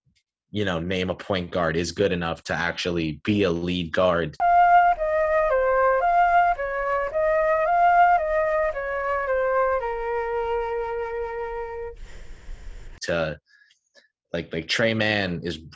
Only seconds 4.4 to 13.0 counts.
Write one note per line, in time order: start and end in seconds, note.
4.40 4.94 F5
4.97 5.50 D#5
5.50 6.00 C5
6.00 6.54 F5
6.56 7.10 C#5
7.11 7.65 D#5
7.65 8.18 F5
8.18 8.72 D#5
8.73 9.27 C#5
9.27 9.79 C5
9.79 11.96 A#4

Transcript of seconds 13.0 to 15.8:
to like like Tre Mann is